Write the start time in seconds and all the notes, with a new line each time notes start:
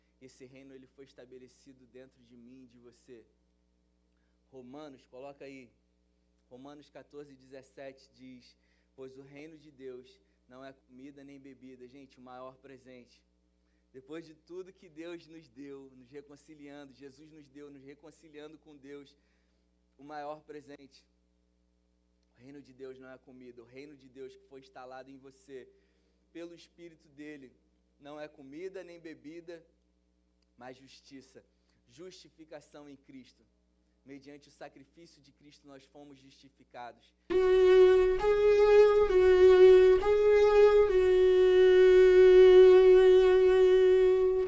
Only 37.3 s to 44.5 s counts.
37.30 F#4
38.20 G#4
39.09 F#4
40.01 G#4
40.89 F#4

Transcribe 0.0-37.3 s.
Esse reino ele foi estabelecido dentro de mim e de você. Romanos, coloca aí. Romanos 14, 17 diz: Pois o reino de Deus não é comida nem bebida. Gente, o maior presente. Depois de tudo que Deus nos deu, nos reconciliando, Jesus nos deu, nos reconciliando com Deus, o maior presente. O reino de Deus não é comida, o reino de Deus que foi instalado em você pelo Espírito dele. Não é comida nem bebida, mas justiça, justificação em Cristo. Mediante o sacrifício de Cristo, nós fomos justificados.